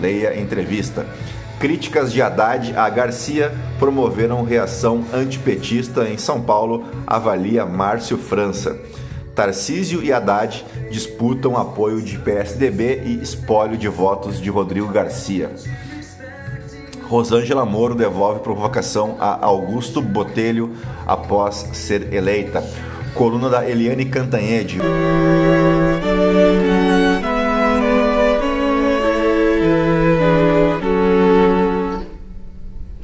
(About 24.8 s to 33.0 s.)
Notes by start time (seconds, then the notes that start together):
24.80 E3 E4 G4 C#5
26.00 F#3 D4 A4 D5
26.60 C#4 F#5
27.20 G#3 B3 B4 E5
27.80 D5
28.40 A3 C#4 C#5
29.01 E4 A4
29.60 E3 B4
30.18 D4 G#4
30.79 F#3 C#4 F#4 A4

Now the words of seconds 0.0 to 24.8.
Leia entrevista. Críticas de Haddad a Garcia promoveram reação antipetista em São Paulo, avalia Márcio França. Tarcísio e Haddad disputam apoio de PSDB e espólio de votos de Rodrigo Garcia. Rosângela Moro devolve provocação a Augusto Botelho após ser eleita. Coluna da Eliane Cantanhede.